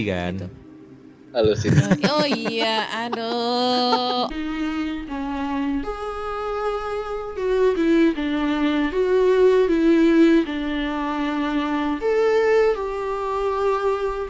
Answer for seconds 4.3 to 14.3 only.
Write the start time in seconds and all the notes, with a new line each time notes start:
4.30 D#4
5.08 C#4
5.83 G#4
7.36 F#4
7.76 E4
8.15 D4
8.92 F#4
9.67 E4
10.45 D4
12.01 A4
12.74 G4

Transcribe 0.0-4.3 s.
kan? Halo sih. oh iya, aduh,